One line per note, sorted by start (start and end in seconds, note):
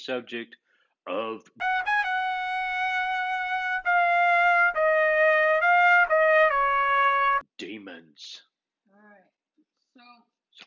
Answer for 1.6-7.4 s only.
1.60 1.82 F#5
1.85 2.04 G#5
2.04 3.83 F#5
3.84 4.74 F5
4.75 5.61 D#5
5.61 6.06 F5
6.09 6.50 D#5
6.50 7.39 C#5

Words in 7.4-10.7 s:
demons. Alright. So So